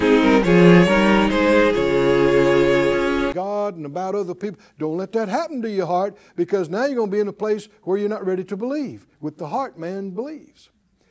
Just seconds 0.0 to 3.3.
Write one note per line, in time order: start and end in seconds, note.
0.00 0.20 G#3
0.00 0.42 C4
0.00 0.42 D#4
0.00 0.21 G#4
0.21 0.44 G3
0.21 0.43 A#4
0.43 0.87 F3
0.43 0.87 F4
0.43 0.87 G#4
0.43 1.29 C#5
0.87 1.30 G3
0.87 1.72 D#4
0.87 1.30 A#4
1.29 1.74 G#3
1.29 3.32 G#4
1.29 1.72 C5
1.72 2.91 C#3
1.72 3.32 F4
1.72 3.32 C#5
2.91 3.32 C#4